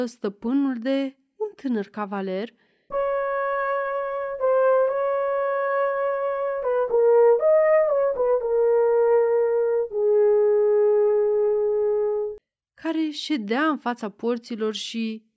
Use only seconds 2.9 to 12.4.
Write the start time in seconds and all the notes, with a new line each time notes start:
2.90 C#5
4.39 C5
4.88 C#5
6.63 B4
6.90 A#4
7.39 D#5
7.89 C#5
8.15 B4
8.40 A#4
9.90 G#4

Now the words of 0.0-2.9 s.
stăpânul de un tânăr cavaler